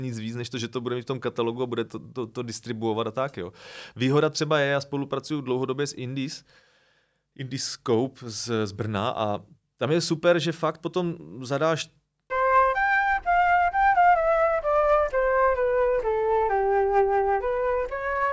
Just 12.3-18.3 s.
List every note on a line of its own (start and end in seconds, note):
12.30 12.74 C5
12.74 13.20 G5
13.25 13.71 F5
13.72 13.95 G5
13.95 14.15 F5
14.15 14.62 E5
14.63 15.09 D5
15.11 15.55 C5
15.55 16.01 B4
16.03 16.49 A4
16.49 17.40 G4
17.40 17.87 B4
17.90 18.33 C#5